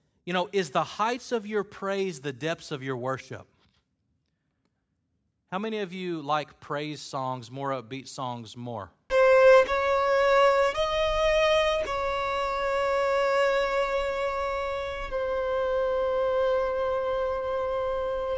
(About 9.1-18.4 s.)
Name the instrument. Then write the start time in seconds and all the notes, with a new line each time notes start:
violin
9.10 C5
9.67 C#5
10.74 D#5
11.86 C#5
15.10 C5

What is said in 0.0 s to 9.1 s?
You know, is the heights of your praise the depths of your worship? How many of you like praise songs, more upbeat songs more?